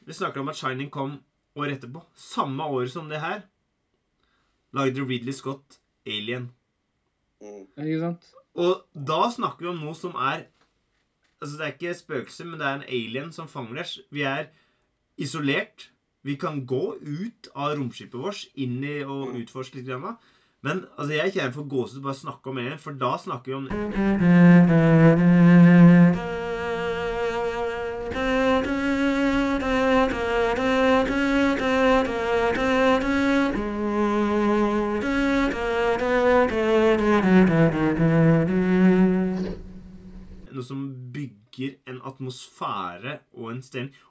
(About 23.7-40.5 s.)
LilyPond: \new Staff \with { instrumentName = "cello" } { \time 4/4 \tempo 4 = 122 gis8 g8 f4 e4 f4~ | f4 ais2.~ | ais4 c'4 cis'2 | c'4 ais4 c'4 cis'4 |
c'4 ais4 c'4 cis'4 | gis2. cis'4 | ais4 b4 a4 gis8 fis8 | e8 dis8 e4 fis2 | }